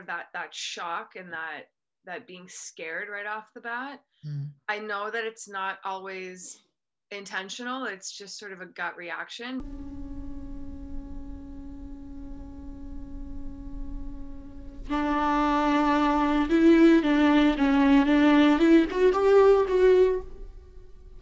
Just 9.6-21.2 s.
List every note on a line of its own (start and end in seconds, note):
9.60 14.90 C#4
14.90 16.49 D4
16.49 17.02 E4
17.02 17.55 D4
17.57 18.05 C#4
18.05 18.59 D4
18.59 18.85 E4
18.90 19.12 F#4
19.12 19.65 G4
19.67 20.20 F#4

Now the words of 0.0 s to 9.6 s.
of that that shock and that that being scared right off the bat mm. i know that it's not always intentional it's just sort of a gut reaction